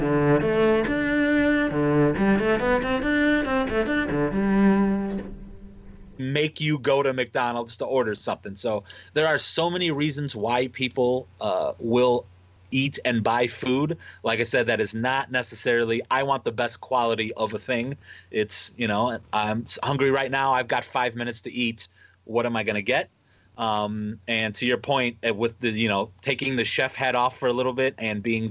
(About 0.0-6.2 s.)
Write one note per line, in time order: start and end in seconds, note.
0.00 0.41 D3
0.41 0.84 A3
0.87 1.71 D4
1.71 2.14 D3
2.17 2.39 G3
2.39 2.59 A3
2.59 2.81 B3
2.82 3.02 C4
3.02 3.45 D4
3.45 3.67 C4
3.69 3.86 A3
3.86 4.08 D4
4.10 4.31 D3
4.31 5.18 G3